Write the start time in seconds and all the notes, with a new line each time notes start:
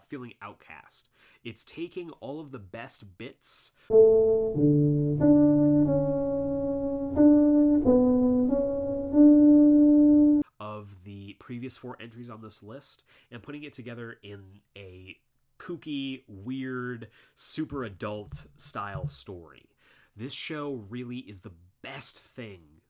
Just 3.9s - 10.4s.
3.90 A3
4.54 D3
5.20 D4
5.85 C#4
7.15 D4
7.85 B3
8.48 C#4
9.12 D4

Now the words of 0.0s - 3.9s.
feeling outcast. It's taking all of the best bits